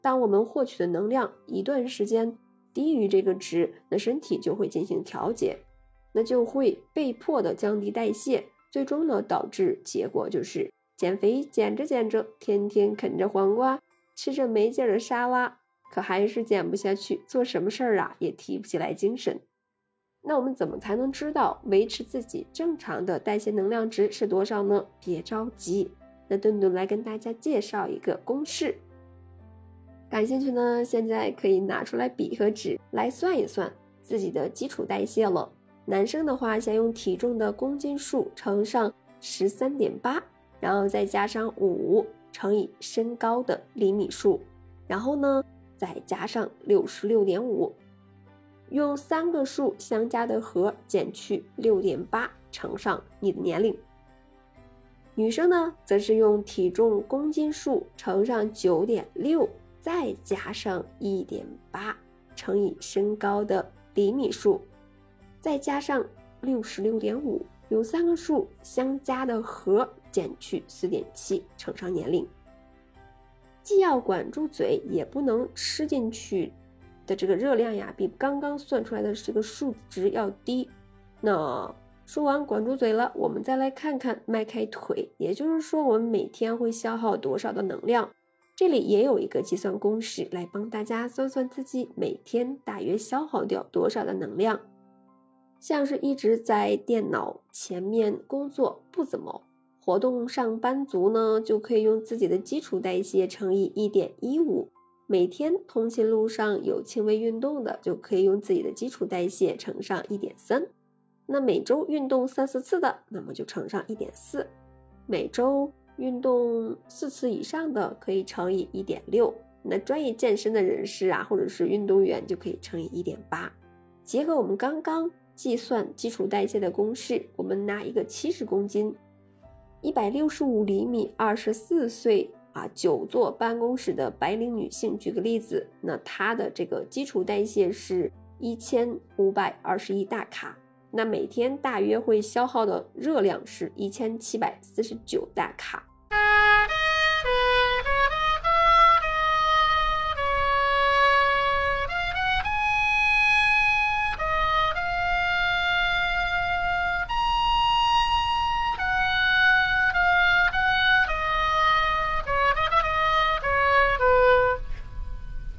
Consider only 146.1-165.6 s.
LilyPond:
\new Staff \with { instrumentName = "oboe" } { \time 4/4 \tempo 4 = 104 gis'4 dis''4 b'4 cis''8 dis''8 | e''4 dis''2 cis''4~ | cis''2 f''8 fis''8 gis''4~ | gis''2 dis''4 f''4~ |
f''2. ais''4~ | ais''2 fis''2 | f''4 fis''4 dis''2 | cis''8 dis''16 e''16 dis''4 cis''4 b'4 | }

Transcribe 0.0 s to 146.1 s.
当我们获取的能量一段时间低于这个值，那身体就会进行调节，那就会被迫的降低代谢，最终呢，导致结果就是减肥减着减着，天天啃着黄瓜，吃着没劲的沙拉。可还是减不下去，做什么事儿啊也提不起来精神。那我们怎么才能知道维持自己正常的代谢能量值是多少呢？别着急，那顿顿来跟大家介绍一个公式。感兴趣呢，现在可以拿出来笔和纸来算一算自己的基础代谢了。男生的话，先用体重的公斤数乘上十三点八，然后再加上五乘以身高的厘米数，然后呢？再加上六十六点五，用三个数相加的和减去六点八，乘上你的年龄。女生呢，则是用体重公斤数乘上九点六，再加上一点八，乘以身高的厘米数，再加上六十六点五，用三个数相加的和减去四点七，乘上年龄。既要管住嘴，也不能吃进去的这个热量呀，比刚刚算出来的这个数值要低。那说完管住嘴了，我们再来看看迈开腿，也就是说我们每天会消耗多少的能量。这里也有一个计算公式来帮大家算算自己每天大约消耗掉多少的能量。像是一直在电脑前面工作不怎么。活动上班族呢，就可以用自己的基础代谢乘以一点一五；每天通勤路上有轻微运动的，就可以用自己的基础代谢乘上一点三；那每周运动三四次的，那么就乘上一点四；每周运动四次以上的，可以乘以一点六；那专业健身的人士啊，或者是运动员，就可以乘以一点八。结合我们刚刚计算基础代谢的公式，我们拿一个七十公斤。一百六十五厘米，二十四岁啊，久坐办公室的白领女性，举个例子，那她的这个基础代谢是一千五百二十一大卡，那每天大约会消耗的热量是一千七百四十九大卡，